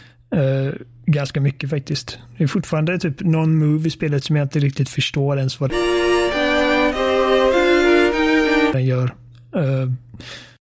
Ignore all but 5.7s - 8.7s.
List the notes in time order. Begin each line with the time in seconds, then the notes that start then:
5.70 A#3 F4 D5 A#5
6.31 B3 D4 G5
6.91 C4 G4 C5 D#5
7.50 D4 F4 F5
7.83 A#4
8.11 D#4 G5
8.44 D4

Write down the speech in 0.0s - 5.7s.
Uh, ganska mycket faktiskt. Det är fortfarande typ någon move i spelet som jag inte riktigt förstår ens vad